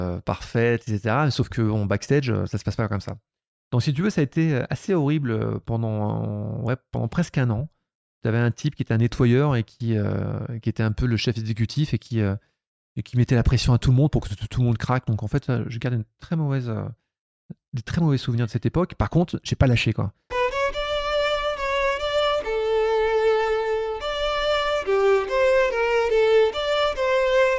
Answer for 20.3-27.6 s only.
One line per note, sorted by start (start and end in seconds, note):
20.31 20.51 B4
20.51 20.72 C#5
20.73 21.57 D5
21.57 21.99 C#5
21.99 22.41 D5
22.44 24.00 A4
24.00 24.84 D5
24.85 25.27 G4
25.28 25.70 C5
25.70 26.10 A#4
26.10 26.52 A4
26.53 26.95 D5
26.95 27.58 C5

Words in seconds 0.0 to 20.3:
parfaite, etc. Sauf qu'en backstage, ça se passe pas comme ça. Donc, si tu veux, ça a été assez horrible pendant, ouais, pendant presque un an. Tu avais un type qui était un nettoyeur et qui, qui était un peu le chef exécutif et qui, et qui mettait la pression à tout le monde pour que tout le monde craque. Donc, en fait, je garde une très mauvaise, des très mauvais souvenirs de cette époque. Par contre, j'ai pas lâché, quoi.